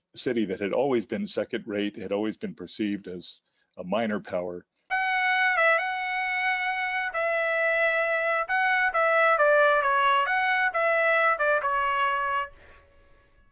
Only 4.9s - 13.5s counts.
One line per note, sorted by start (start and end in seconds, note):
4.90 5.57 F#5
5.57 5.78 E5
5.78 7.12 F#5
7.13 8.47 E5
8.48 8.93 F#5
8.93 9.38 E5
9.38 9.82 D5
9.82 10.26 C#5
10.26 10.71 F#5
10.73 11.38 E5
11.38 11.60 D5
11.62 12.51 C#5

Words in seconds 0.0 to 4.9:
city that had always been second rate, had always been perceived as a minor power,